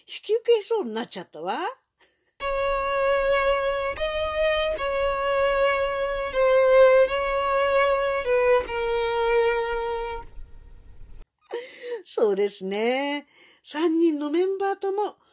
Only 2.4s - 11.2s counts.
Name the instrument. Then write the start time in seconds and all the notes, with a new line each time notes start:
violin
2.40 C#5
3.97 D#5
4.77 C#5
6.32 C5
7.08 C#5
8.24 B4
8.67 A#4